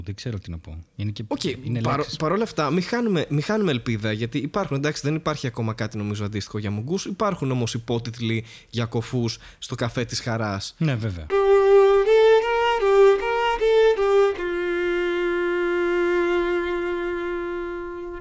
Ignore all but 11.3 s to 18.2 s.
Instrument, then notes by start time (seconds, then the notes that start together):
violin
11.30 G4
12.06 A4
12.42 A#4
12.80 G4
13.20 A#4
13.59 A4
13.96 G4
14.37 F4